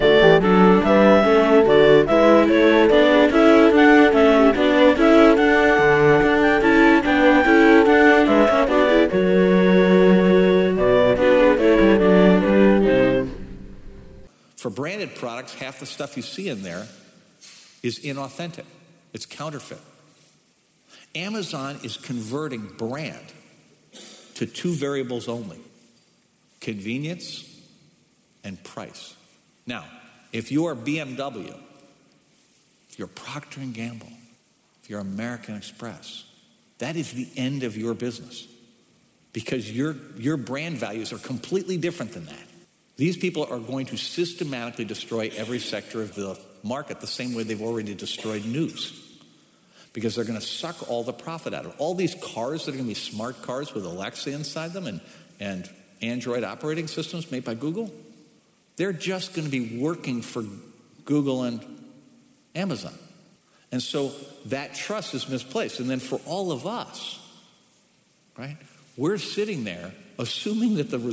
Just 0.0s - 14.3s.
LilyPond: <<
  \new Staff \with { instrumentName = "clarinet" } { \time 4/4 \tempo 4 = 145 d''4 a'4 e''2 | d''4 e''4 cis''4 d''4 | e''4 fis''4 e''4 d''4 | e''4 fis''2~ fis''8 g''8 |
a''4 g''2 fis''4 | e''4 d''4 cis''2~ | cis''2 d''4 b'4 | cis''4 d''4 b'4 c''4 | }
  \new Staff \with { instrumentName = "horn" } { \time 4/4 fis'8 g'8 a'4 b'4 a'4~ | a'4 b'4 a'4. gis'8 | a'2~ a'8 g'8 fis'8 b'8 | a'1~ |
a'4 b'4 a'2 | b'8 cis''8 fis'8 gis'8 ais'2~ | ais'2 b'4 fis'8 gis'8 | a'2 g'2 | }
  \new Staff \with { instrumentName = "viola" } { \time 4/4 a4 d'2 cis'4 | fis'4 e'2 d'4 | e'4 d'4 cis'4 d'4 | e'4 d'2. |
e'4 d'4 e'4 d'4~ | d'8 cis'8 d'8 e'8 fis'2~ | fis'2. d'4 | e'4 d'2 dis'4 | }
  \new Staff \with { instrumentName = "cello" } { \time 4/4 d8 e8 fis4 g4 a4 | d4 gis4 a4 b4 | cis'4 d'4 a4 b4 | cis'4 d'4 d4 d'4 |
cis'4 b4 cis'4 d'4 | gis8 ais8 b4 fis2~ | fis2 b,4 b4 | a8 g8 fis4 g4 c4 | }
>>